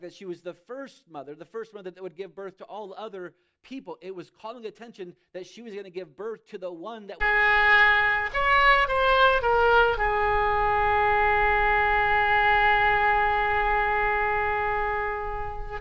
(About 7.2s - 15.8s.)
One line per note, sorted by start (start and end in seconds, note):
7.20 8.30 G#4
8.33 8.87 C#5
8.87 9.42 C5
9.42 9.97 A#4
9.97 15.81 G#4